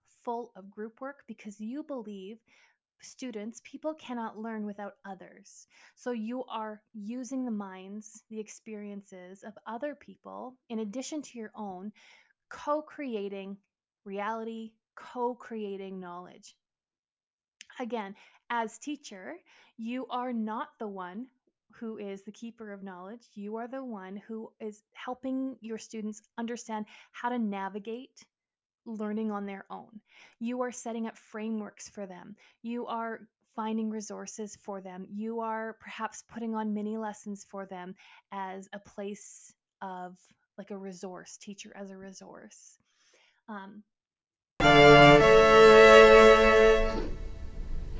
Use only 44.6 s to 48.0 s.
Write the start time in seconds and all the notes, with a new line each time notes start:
44.60 D3 A4 D5 F5
45.19 A3 C#5 E5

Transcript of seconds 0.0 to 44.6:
full of group work, because you believe students, people cannot learn without others. So you are using the minds, the experiences of other people, in addition to your own, co creating reality, co creating knowledge. Again, as teacher, you are not the one who is the keeper of knowledge. You are the one who is helping your students understand how to navigate learning on their own. You are setting up frameworks for them. You are finding resources for them. You are perhaps putting on mini lessons for them as a place of like a resource, teacher as a resource. Um,